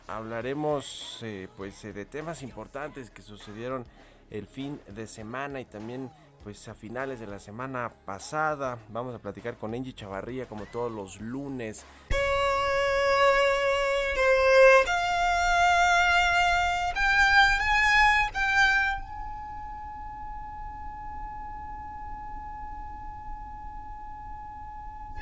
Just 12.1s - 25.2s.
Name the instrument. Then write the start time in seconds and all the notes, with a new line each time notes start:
violin
12.11 C#5
14.16 C5
14.86 F5
16.95 G5
17.59 G#5
18.34 G5
19.01 G#5